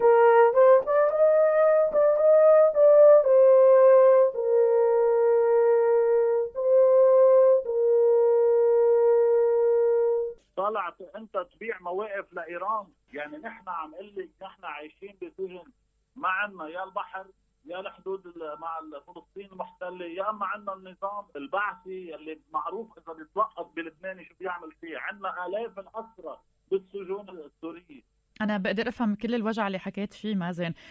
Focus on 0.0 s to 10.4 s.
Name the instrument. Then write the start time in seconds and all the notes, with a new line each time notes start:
horn
0.00 A#4
0.53 C5
0.86 D5
1.10 D#5
1.92 D5
2.16 D#5
2.73 D5
3.23 C5
4.34 A#4
6.55 C5
7.65 A#4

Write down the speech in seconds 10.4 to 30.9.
طالع أنت تبيع مواقف لإيران. يعني نحن عم نقول لك نحن عايشين بسجن ما عندنا يا البحر. يا الحدود مع فلسطين المحتله يا أما عندنا النظام البعثي اللي معروف إذا بيتوقف بلبنان شو بيعمل فيه. عندنا آلاف الأسرى بالسجون السورية. أنا بقدر أفهم كل الوجع اللي حكيت فيه مازن